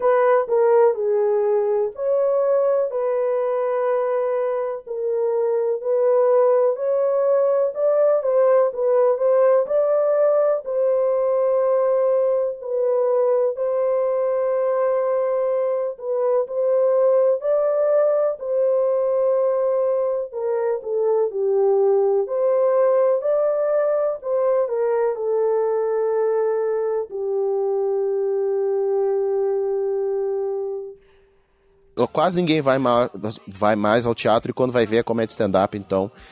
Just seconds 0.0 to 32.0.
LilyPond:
\new Staff \with { instrumentName = "horn" } { \time 4/4 \tempo 4 = 62 b'8 ais'8 gis'4 cis''4 b'4~ | b'4 ais'4 b'4 cis''4 | d''8 c''8 b'8 c''8 d''4 c''4~ | c''4 b'4 c''2~ |
c''8 b'8 c''4 d''4 c''4~ | c''4 ais'8 a'8 g'4 c''4 | d''4 c''8 ais'8 a'2 | g'1 | }